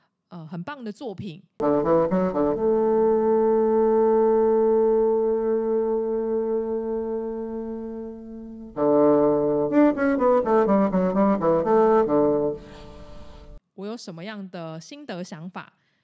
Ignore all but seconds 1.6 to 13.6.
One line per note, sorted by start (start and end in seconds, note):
1.60 1.83 D3
1.83 2.07 E3
2.10 2.33 F#3
2.33 2.54 D3
2.54 8.73 A3
8.75 9.69 D3
9.69 9.93 D4
9.95 10.17 C#4
10.17 10.41 B3
10.44 10.66 A3
10.66 10.89 G3
10.91 11.13 F#3
11.13 11.37 G3
11.39 11.63 E3
11.63 12.05 A3
12.05 12.52 D3